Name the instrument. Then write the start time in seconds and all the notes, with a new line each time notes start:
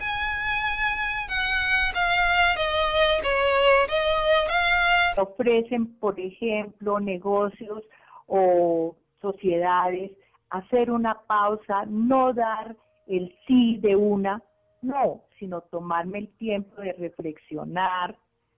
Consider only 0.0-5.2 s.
violin
0.00 G#5
1.28 F#5
1.94 F5
2.56 D#5
3.23 C#5
3.88 D#5
4.48 F5